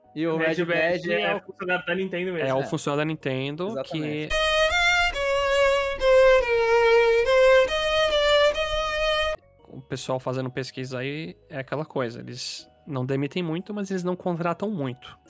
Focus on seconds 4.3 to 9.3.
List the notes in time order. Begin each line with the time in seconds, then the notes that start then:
4.30 D#5
4.69 F5
5.13 C#5
6.00 C5
6.41 A#4
7.24 C5
7.68 D#5
8.10 D5
8.54 D#5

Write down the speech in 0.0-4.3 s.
E o O Red, Badge é, é o. o funcionário da Nintendo mesmo. é o é. funcionário da Nintendo Exatamente.